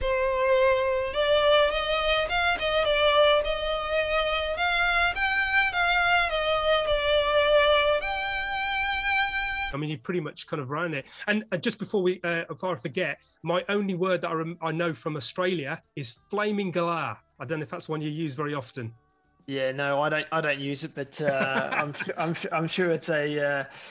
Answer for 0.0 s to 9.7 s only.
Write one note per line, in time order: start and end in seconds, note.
0.01 1.13 C5
1.13 1.70 D5
1.71 2.28 D#5
2.29 2.57 F5
2.59 2.84 D#5
2.84 3.41 D5
3.44 4.57 D#5
4.57 5.14 F5
5.15 5.72 G5
5.72 6.29 F5
6.29 6.86 D#5
6.86 8.00 D5
8.00 9.72 G5